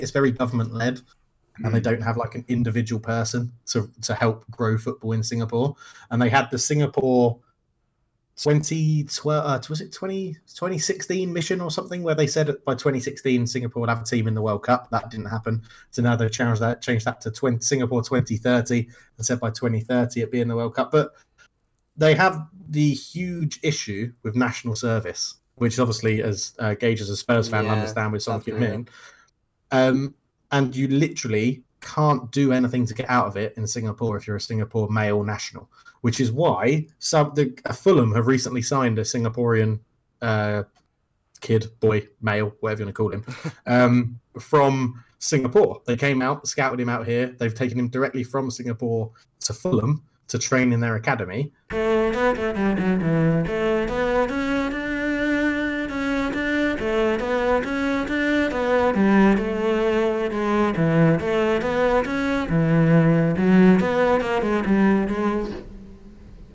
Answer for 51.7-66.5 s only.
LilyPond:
\new Staff \with { instrumentName = "cello" } { \time 4/4 \tempo 4 = 139 a4 b8 a8 g8 fis8 e4 | a4 b4 cis'4 d'4~ | d'4.~ d'16 cis'4 d'4 a16~ | a8. b4 cis'4 d'4 b16~ |
b8. g4 a2~ a16 | gis4 e4 a4 b4 | cis'4 e2 fis4 | b4 ais8 gis8 g4 gis4 | }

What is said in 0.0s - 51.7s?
It's very government led, and they don't have like an individual person to to help grow football in Singapore. And they had the Singapore 2012 uh, was it 20, 2016 mission or something where they said by 2016 Singapore would have a team in the World Cup. That didn't happen. So now they've changed that, changed that to 20, Singapore 2030 and said by 2030 it'd be in the World Cup. But they have the huge issue with national service, which obviously, as uh, Gage as a Spurs fan, Yeah, understand with Son that's real. Heung-min. Um, and you literally can't do anything to get out of it in Singapore if you're a Singapore male national, which is why some the uh, Fulham have recently signed a Singaporean uh, kid, boy, male, whatever you want to call him, um, from Singapore. They came out, scouted him out here. They've taken him directly from Singapore to Fulham to train in their academy,